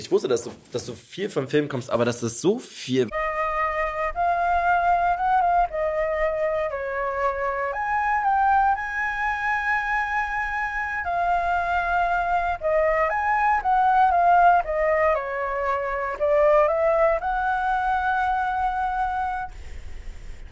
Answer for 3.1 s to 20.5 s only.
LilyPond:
\new Staff \with { instrumentName = "flute" } { \time 4/4 \tempo 4 = 117 dis''2 f''2 | fis''8 f''8 dis''2 cis''4~ | cis''4 gis''4 g''4 gis''4~ | gis''2.~ gis''8 f''8~ |
f''2~ f''8 dis''4 gis''8~ | gis''8 fis''4 f''4 dis''4 cis''8~ | cis''4. d''4 e''4 fis''8~ | fis''1 | }